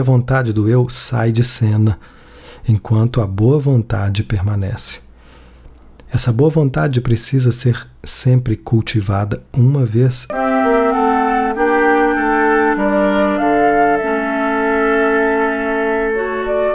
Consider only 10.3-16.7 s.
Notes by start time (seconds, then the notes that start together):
10.30 C4 G4 E5
10.63 A#3
10.92 A3 A4 F#5
11.54 A#3 D4 G4 G5
12.15 A3 A4
12.75 G3 A#4 D5
13.37 D3 A4 F5
13.97 A3 C#4 E5
16.13 F#4 C#5
16.45 D5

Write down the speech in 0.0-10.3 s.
vontade do eu sai de cena, enquanto a boa vontade permanece. Essa boa vontade precisa ser sempre cultivada uma vez